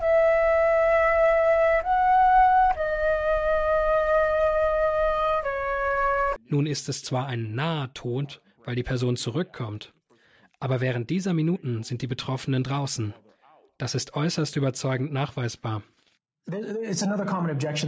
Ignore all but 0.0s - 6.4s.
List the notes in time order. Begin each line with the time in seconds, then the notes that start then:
0.00 E5
1.83 F#5
2.76 D#5
5.43 C#5